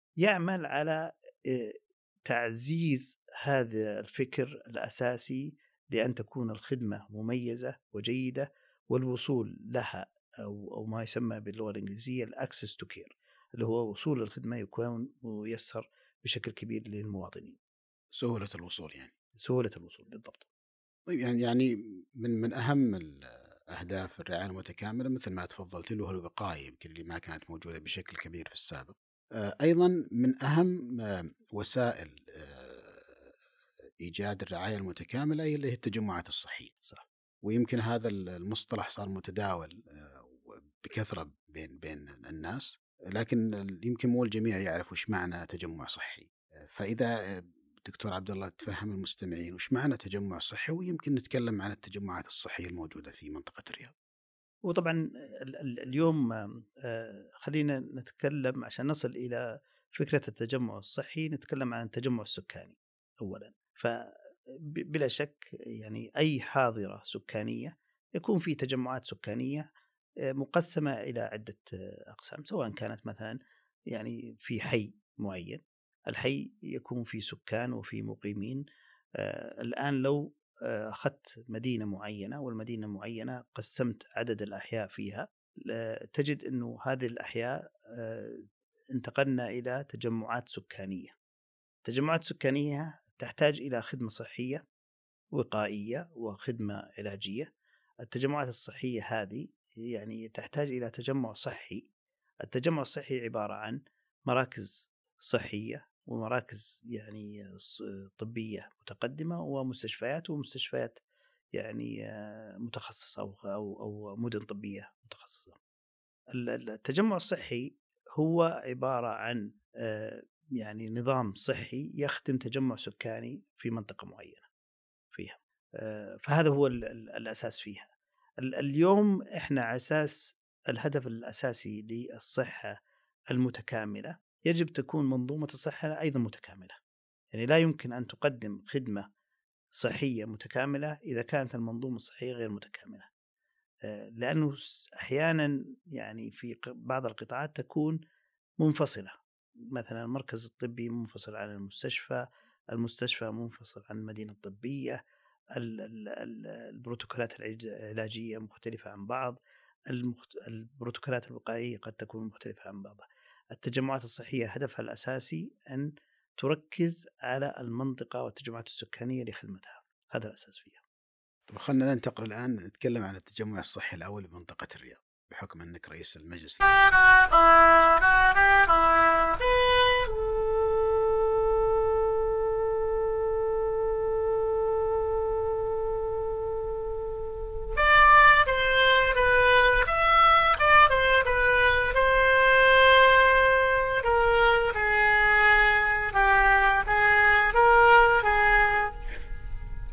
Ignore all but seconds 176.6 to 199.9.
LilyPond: \new Staff \with { instrumentName = "oboe" } { \time 4/4 \tempo 4 = 86 g'8 fis'8 e'4 fis'8 g'8 e'4 | b'4 a'2.~ | a'1~ | a'1 |
d''4 c''4 b'4 e''4 | d''8 c''8 b'4 c''2~ | c''4 ais'4 gis'2 | g'4 gis'4 ais'4 gis'4 | }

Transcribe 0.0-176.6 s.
يعمل على تعزيز هذا الفكر الأساسي لأن تكون الخدمة مميزة وجيدة والوصول لها أو, أو ما يسمى باللغة الإنجليزية ال access to care اللي هو وصول الخدمة يكون ميسر بشكل كبير للمواطنين. سهولة الوصول يعني. سهولة الوصول بالضبط. طيب يعني يعني من من أهم أهداف الرعاية المتكاملة مثل ما تفضلت له الوقاية يمكن اللي ما كانت موجودة بشكل كبير في السابق أيضا من أهم وسائل إيجاد الرعاية المتكاملة هي اللي هي التجمعات الصحية. صح. ويمكن هذا المصطلح صار متداول آه، بكثرة بين بين الناس لكن يمكن مو الجميع يعرف وش معنى تجمع صحي. فإذا دكتور عبد الله تفهم المستمعين وش معنى تجمع صحي ويمكن نتكلم عن التجمعات الصحية الموجودة في منطقة الرياض. وطبعا اليوم آه، خلينا نتكلم عشان نصل إلى فكرة التجمع الصحي نتكلم عن التجمع السكاني اولا. فبلا شك يعني أي حاضرة سكانية يكون في تجمعات سكانية آه، مقسمة إلى عدة آه، أقسام سواء كانت مثلا يعني في حي معين. الحي يكون في سكان وفي مقيمين آه، الآن لو أخذت مدينة معينة والمدينة المعينه قسمت عدد الأحياء فيها تجد إنه هذه الأحياء انتقلنا إلى تجمعات سكانية. تجمعات سكانية تحتاج إلى خدمة صحية وقائية وخدمة علاجية التجمعات الصحية هذه يعني تحتاج إلى تجمع صحي التجمع الصحي عبارة عن مراكز صحية ومراكز يعني طبية متقدمة ومستشفيات ومستشفيات يعني متخصصة أو أو مدن طبية متخصصة. التجمع الصحي هو عبارة عن يعني نظام صحي يخدم تجمع سكاني في منطقة معينة فيها. آه، فهذا هو الأساس فيها. اليوم إحنا على أساس الهدف الأساسي للصحة المتكاملة يجب تكون منظومة الصحة أيضا متكاملة. يعني لا يمكن أن تقدم خدمة صحية متكاملة إذا كانت المنظومة الصحية غير متكاملة. آه، لأنه أحيانا يعني في بعض القطاعات تكون منفصلة. مثلا المركز الطبي منفصل عن المستشفى المستشفى منفصل عن المدينة الطبية البروتوكولات العلاجية مختلفة عن بعض البروتوكولات الوقائية قد تكون مختلفة عن بعضها التجمعات الصحية هدفها الأساسي أن تركز على المنطقة والتجمعات السكانية لخدمتها هذا الأساس فيها طيب خلينا ننتقل الآن نتكلم عن التجمع الصحي الأول بمنطقة الرياض بحكم أنك رئيس المجلس